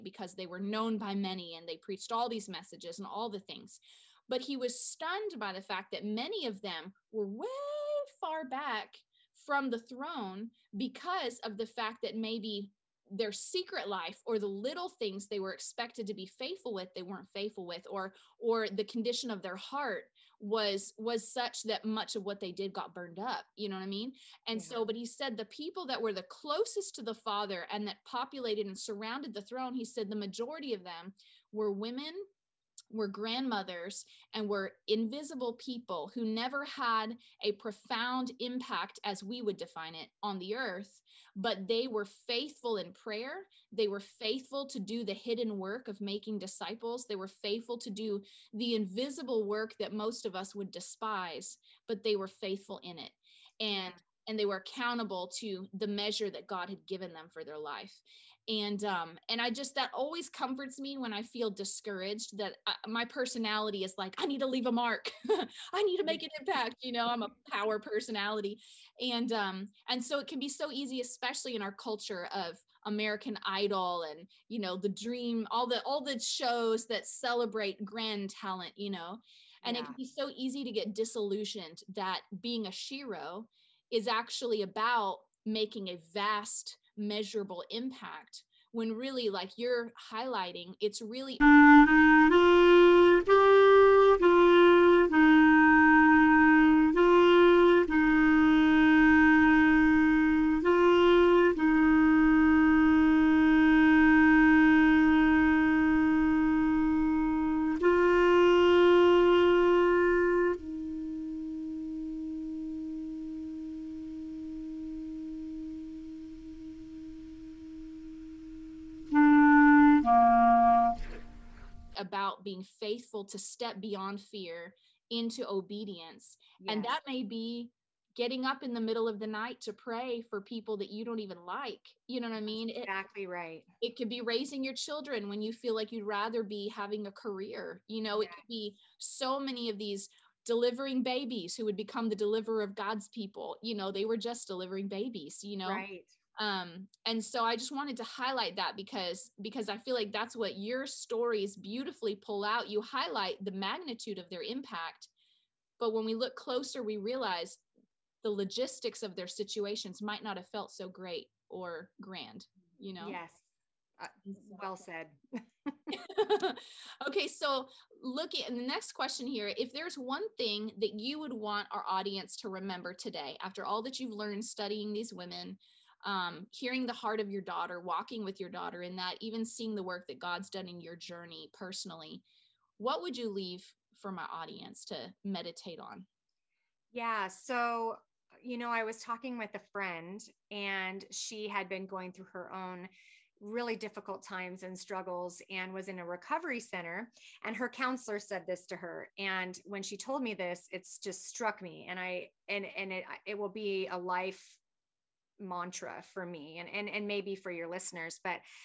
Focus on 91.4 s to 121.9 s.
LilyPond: \new Staff \with { instrumentName = "clarinet" } { \time 4/4 \tempo 4 = 65 d'8 dis'8 f'4 g'4 f'4 | dis'2 f'4 dis'4~ | dis'2 f'4 dis'4~ | dis'1~ |
dis'4.~ dis'16 f'2~ f'16~ | f'8. dis'2.~ dis'16~ | dis'1~ | dis'2 d'4 ais4 | }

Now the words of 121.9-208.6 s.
about being faithful to step beyond fear into obedience. Yes. and that may be getting up in the middle of the night to pray for people that you don't even like. You know what i mean? Exactly right. it could be raising your children when you feel like you'd rather be having a career. You know yes. it could be so many of these delivering babies who would become the deliverer of God's people. You know, they were just delivering babies, you know. Right. Um, and so I just wanted to highlight that because because I feel like that's what your stories beautifully pull out. You highlight the magnitude of their impact, but when we look closer, we realize the logistics of their situations might not have felt so great or grand, you know. Yes. Uh, well said. okay, so looking at the next question here, if there's one thing that you would want our audience to remember today, after all that you've learned studying these women, um, hearing the heart of your daughter, walking with your daughter in that, even seeing the work that God's done in your journey personally, what would you leave for my audience to meditate on? Yeah, so you know, I was talking with a friend and she had been going through her own really difficult times and struggles and was in a recovery center. And her counselor said this to her. And when she told me this it's just struck me. And i and and it it will be a life mantra for me and and, and maybe for your listeners. But